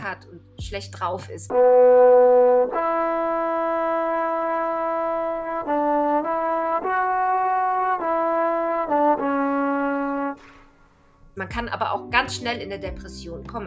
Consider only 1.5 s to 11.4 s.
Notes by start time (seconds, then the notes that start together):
1.50 B3
2.74 E4
5.66 D4
6.23 E4
6.83 F#4
8.00 E4
8.88 D4
9.19 C#4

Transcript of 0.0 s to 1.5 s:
hat und schlecht drauf ist.